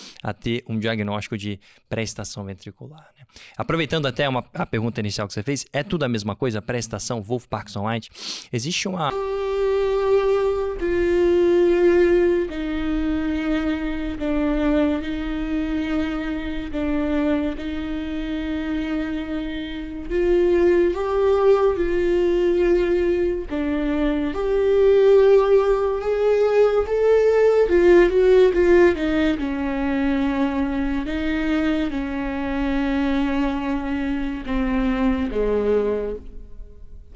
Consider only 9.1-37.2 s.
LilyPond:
\new Staff \with { instrumentName = "viola" } { \time 4/4 \tempo 4 = 71 g'2 f'2 | dis'2 d'4 dis'4~ | dis'4 d'4 dis'2~ | dis'4 f'4 g'4 f'4~ |
f'4 d'4 g'2 | gis'4 a'4 f'8 fis'8 f'8 dis'8 | cis'2 dis'4 cis'4~ | cis'2 c'4 gis4 | }